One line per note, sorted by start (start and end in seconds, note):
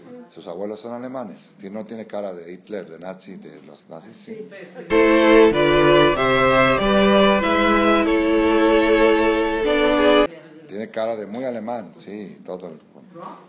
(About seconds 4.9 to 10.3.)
4.90 5.50 A3
4.90 5.53 E4
4.90 5.52 A4
4.90 5.50 C5
5.51 6.14 D3
5.51 6.16 F4
5.51 6.15 B4
5.51 6.16 D5
6.14 6.77 C3
6.14 7.40 G4
6.14 6.80 C5
6.14 6.77 E5
6.77 7.42 G3
6.77 8.04 B4
6.77 7.40 D5
7.40 8.06 G#3
7.40 9.61 E4
7.40 8.05 E5
8.04 9.64 A3
8.04 9.94 A4
8.04 9.63 C#5
9.64 10.26 B3
9.64 10.26 D4
9.64 10.26 D5
9.96 10.26 G#4